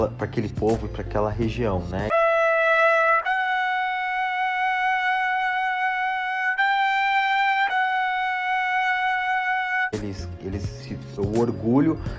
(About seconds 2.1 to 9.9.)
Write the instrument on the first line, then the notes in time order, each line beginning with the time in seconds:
trumpet
2.10 E5
3.24 F#5
6.57 G5
7.69 F#5